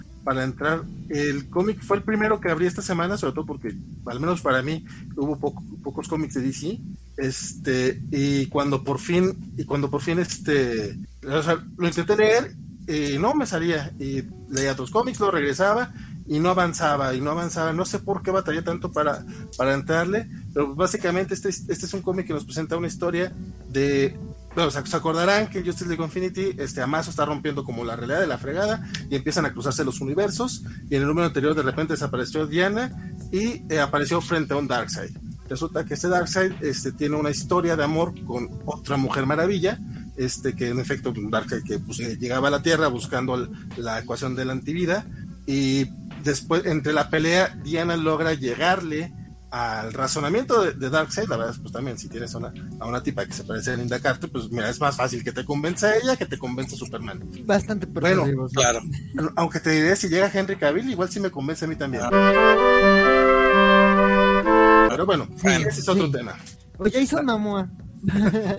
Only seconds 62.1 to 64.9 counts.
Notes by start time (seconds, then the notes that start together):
62.10 G3 G4 B4 D5
62.32 A3 C5
62.55 B3 D5
62.81 G3
63.02 C4 E5
63.27 C5
63.48 G3 D5
63.96 B4
64.42 A3 E4 A4 C5